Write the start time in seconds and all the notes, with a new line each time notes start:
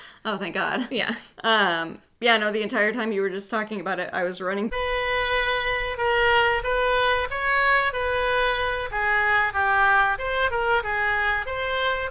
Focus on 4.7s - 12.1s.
4.71 B4
5.97 A#4
6.63 B4
7.30 C#5
7.93 B4
8.91 G#4
9.53 G4
10.18 C5
10.50 A#4
10.83 G#4
11.46 C5